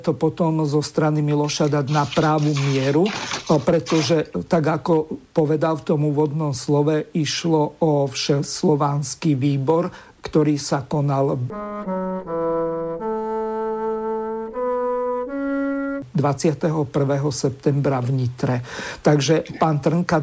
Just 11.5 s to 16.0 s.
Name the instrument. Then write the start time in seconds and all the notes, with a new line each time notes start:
bassoon
11.50 G#3
11.85 F#3
12.25 E3
12.98 A3
14.52 B3
15.26 C#4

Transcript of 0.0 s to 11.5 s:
to potom zo strany Miloša dať na právu mieru, pretože tak ako povedal v tom úvodnom slove, išlo o všeslovanský výbor, ktorý sa konal